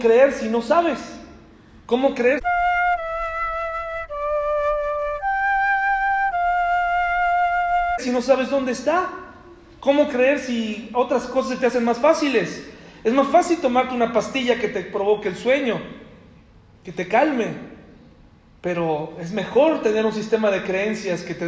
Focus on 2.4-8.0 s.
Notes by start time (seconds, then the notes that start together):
2.43 F5
2.96 E5
4.08 D5
5.20 G5
6.31 F5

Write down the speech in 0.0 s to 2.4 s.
creer si no sabes? ¿Cómo creer